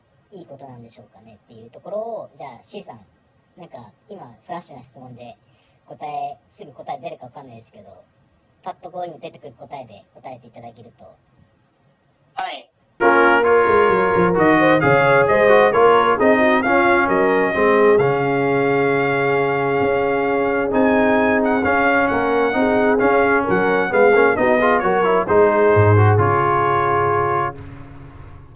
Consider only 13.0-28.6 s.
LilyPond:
<<
  \new Staff \with { instrumentName = "trumpet" } { \time 4/4 \tempo 4 = 132 ais'4 cis''2 dis''4 | f''4 dis''4 cis''4 dis''4 | f''4 dis''2 f''4~ | f''1~ |
f''4 gis''4. fis''8 f''4 | fis''2 f''4 fis''4 | f''4 dis''4 cis''4 c''4~ | c''4 cis''2. | }
  \new Staff \with { instrumentName = "horn" } { \time 4/4 f'4 ais'2~ ais'8 c''8 | cis''4 c''4 ais'4 gis'8 fis'8 | f'4 ais'4 gis'2~ | gis'1~ |
gis'1 | ais'4 gis'2 ais'4 | gis'4 fis'8 gis'8 ais'4 gis'4~ | gis'1 | }
  \new Staff \with { instrumentName = "trombone" } { \time 4/4 cis'4 f'2 fis'4 | gis'4. fis'8 f'4 dis'4 | cis'2 c'4 cis'4~ | cis'1~ |
cis'4 dis'2 cis'4~ | cis'4 dis'4 cis'2 | b8 cis'8 dis'8 f'8 fis'8 e'8 dis'4~ | dis'8 fis'8 f'2. | }
  \new Staff \with { instrumentName = "tuba" } { \time 4/4 ais4. gis8 fis8 f8 dis4 | cis4 gis4 ais4 c'4 | cis'4 fis4 gis4 cis4~ | cis2. cis'4~ |
cis'4 c'2 cis'4 | ais4 c'4 cis'4 fis4 | gis8 ais8 b4 fis4 gis4 | gis,4 cis2. | }
>>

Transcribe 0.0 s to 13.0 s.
いいことなんでしょうかねっていうところを、じゃあ C さん、なんか今、フラッシュな質問で答え、すぐ答え出るかわかんないですけど、パッとこう今出てくる答えで答えていただけると。はい。